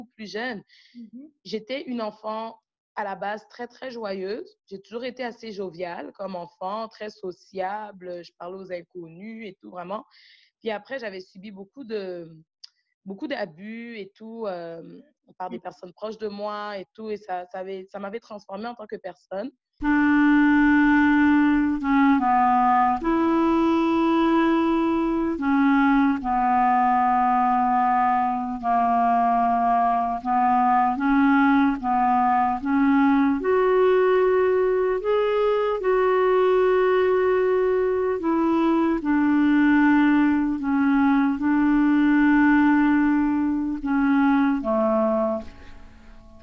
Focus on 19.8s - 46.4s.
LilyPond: \new Staff \with { instrumentName = "clarinet" } { \time 4/4 \tempo 4 = 75 d'2~ d'8 cis'8 b4 | e'2. cis'4 | b2. ais4~ | ais4 b4 cis'4 b4 |
cis'4 fis'2 gis'4 | fis'2. e'4 | d'2 cis'4 d'4~ | d'2 cis'4 a4 | }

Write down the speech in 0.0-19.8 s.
plus jeune, mhm. j'étais une enfant à la base très, très joyeuse. J'ai toujours été assez joviale comme enfant, très sociable. Je parlais aux inconnus et tout, vraiment. Puis après, j'avais subi beaucoup de beaucoup d'abus et tout euh, par des personnes proches de moi et tout. Et ça, ça, ça m'avait transformée en tant que personne.